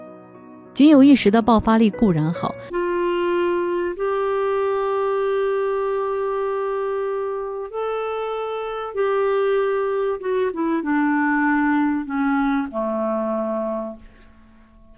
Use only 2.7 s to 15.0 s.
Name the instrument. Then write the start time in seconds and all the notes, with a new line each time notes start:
clarinet
2.70 F4
3.96 G4
7.70 A4
8.94 G4
10.20 F#4
10.53 E4
10.82 D4
12.05 C#4
12.71 A3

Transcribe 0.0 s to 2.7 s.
仅有一时的爆发力固然好，